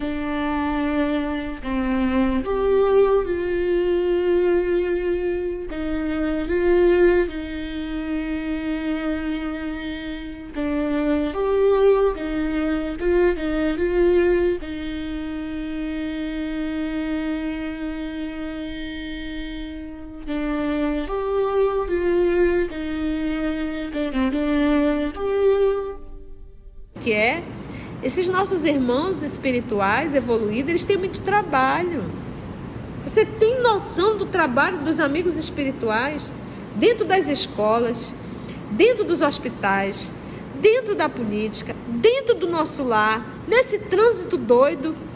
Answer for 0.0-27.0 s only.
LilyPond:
\new Staff \with { instrumentName = "viola" } { \time 4/4 \tempo 4 = 74 d'2 c'4 g'4 | f'2. dis'4 | f'4 dis'2.~ | dis'4 d'4 g'4 dis'4 |
f'8 dis'8 f'4 dis'2~ | dis'1~ | dis'4 d'4 g'4 f'4 | dis'4. d'16 c'16 d'4 g'4 | }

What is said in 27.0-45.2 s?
que é? Esses nossos irmãos espirituais evoluídos, eles têm muito trabalho. Você tem noção do trabalho dos amigos espirituais dentro das escolas, dentro dos hospitais, dentro da política, dentro do nosso lar, nesse trânsito doido?